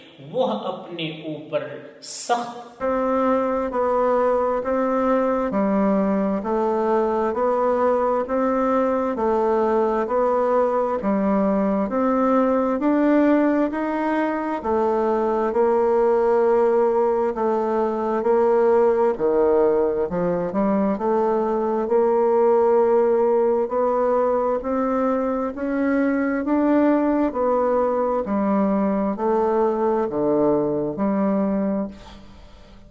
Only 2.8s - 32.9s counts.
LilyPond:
\new Staff \with { instrumentName = "bassoon" } { \time 4/4 \tempo 4 = 66 c'4 b4 c'4 g4 | a4 b4 c'4 a4 | b4 g4 c'4 d'4 | dis'4 a4 ais2 |
a4 ais4 dis4 f8 g8 | a4 ais2 b4 | c'4 cis'4 d'4 b4 | g4 a4 d4 g4 | }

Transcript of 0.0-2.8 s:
وہ اپنے اوپر سخت